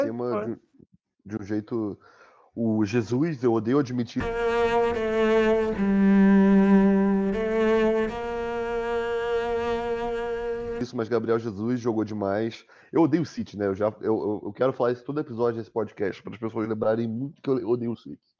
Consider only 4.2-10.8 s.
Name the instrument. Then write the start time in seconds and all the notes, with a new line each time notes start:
cello
4.20 A#3
4.94 A3
5.77 G3
7.33 A3
8.08 A#3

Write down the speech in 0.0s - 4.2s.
cima foi. De, de um jeito. O Jesus, eu odeio admitir